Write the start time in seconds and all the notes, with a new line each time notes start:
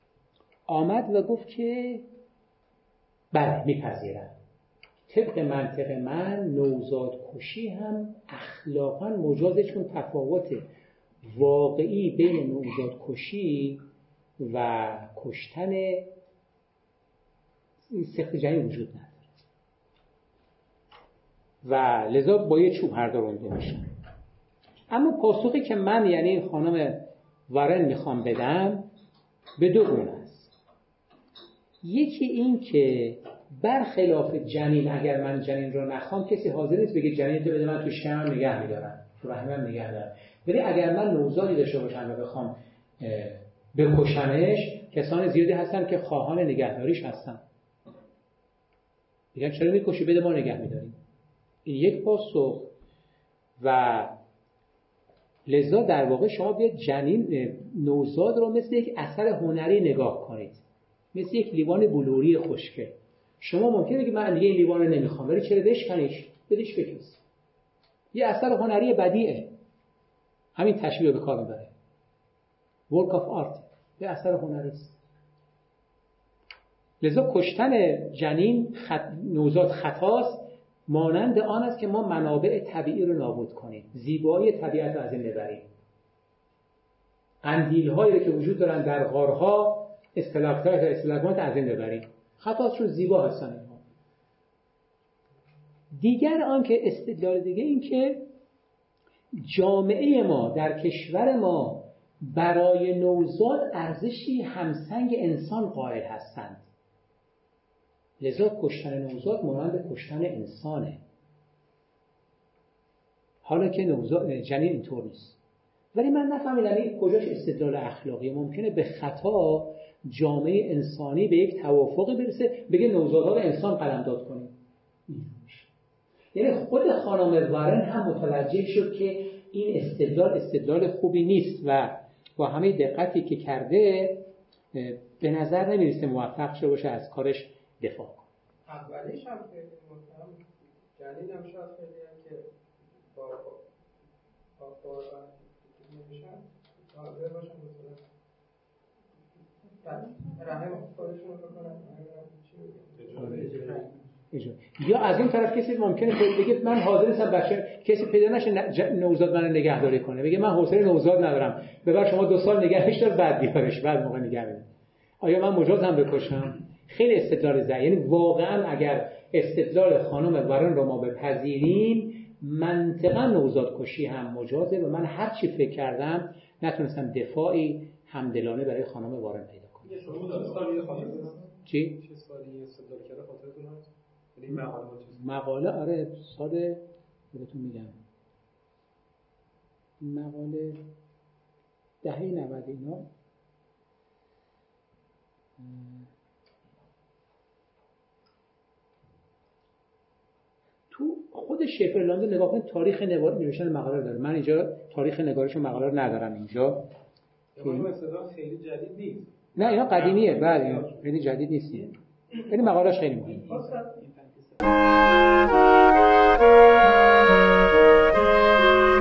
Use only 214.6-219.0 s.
214.60 G#3 D#4 C5 G#5
215.07 F4
215.47 D#4 F#4 A#4 F#5
215.93 G#4 C5
216.36 A#3 A#4 C#5 F5
216.82 G#3
217.25 F#3 D#5
217.70 D#3
218.13 G#3 G#4 C5
218.57 F#4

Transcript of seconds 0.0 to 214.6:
آمد و گفت که بله میپذیرم. طبق منطق من نوزاد کشی هم اخلاقا مجازه چون تفاوت واقعی بین نوزاد کشی و کشتن سخت جنین وجود نداره. و لذا با یه چوب هر دارونده میشن اما پاسخی که من یعنی خانم ورن می‌خوام بدم به دو گونه. یکی این که برخلاف جنین اگر من جنین رو نخوام کسی حاضر نیست بگه جنین تو بده من تو شکمم نگه میدارم تو رحمم نگه دارم ولی اگر من نوزادی داشته باشم و بخوام بکشمش کسان زیادی هستن که خواهان نگهداریش هستن. میگن چرا می‌کشی؟ بده ما نگه میداریم. این یک پاسخ. و لذا در واقع شما بیاید جنین نوزاد رو مثل یک اثر هنری نگاه کنید. مثل یک لیوان بلوری خشکه. شما ممکنه که من دیگه این لیوان رو نمی‌خوام ولی چرا بشکنیش بدش بکس یه اثر هنری بدیعه. همین تشبیه به کار می‌بره. Work of art. یه اثر هنری است. لذا کشتن جنین خط... نوزاد خطاست. مانند آن است که ما منابع طبیعی رو نابود کنیم. زیبایی طبیعت رو از این ببریم قندیل هایی که وجود دارن در غارها استلاکتایت و از این ببریم. خطاست رو زیبا هستن اینها دیگر آن که استدلال دیگه این که جامعه ما در کشور ما برای نوزاد ارزشی همسنگ انسان قائل هستند. لذا کشتن نوزاد مانند کشتن انسانه. حالا که نوزاد جنین اینطور نیست. ولی من نفهمیدم این کجاش استدلال اخلاقی. ممکنه به خطا جامعه انسانی به یک توافقی برسه بگه نوزادها رو انسان قلمداد کنیم یعنی خود خانم وارن هم متوجه شد که این استدلال استدلال خوبی نیست و با همه دقتی که کرده به نظر نمی‌رسه موفق شده باشه از کارش دفاع کن اولیش هم خیلی جنین هم شاید خیلی هم که با با با نمیشن حاضر باشن مثلا رحم خودشون رو بکنن یا از این طرف کسی ممکنه بگه من حاضر نیستم بچه کسی پیدا نشه نوزاد من نگهداری کنه. بگه من حوصله نوزاد ندارم. ببر شما دو سال نگهش دار بعد بیارش. بعد موقع نگه آیا من مجازم بکشم؟ خیلی استدلال زن یعنی واقعا اگر استدلال خانم ورن رو ما بپذیریم منطقا نوزاد کشی هم مجازه و من هر چی فکر کردم نتونستم دفاعی همدلانه برای خانم وارن پیدا چی؟ چه سالی استدلال کرده خاطرتون هست؟ یعنی مقاله آره سال بهتون میگم. مقاله دهه 90 اینا. تو خود شفرلاند نگاه کنید تاریخ نگار نوشتن مقاله داره. من اینجا تاریخ نگارش مقاله رو ندارم اینجا. خیلی جدید نیست. نه اینا قدیمیه. بله خیلی جدید نیست یعنی مقالهش خیلی مهمه.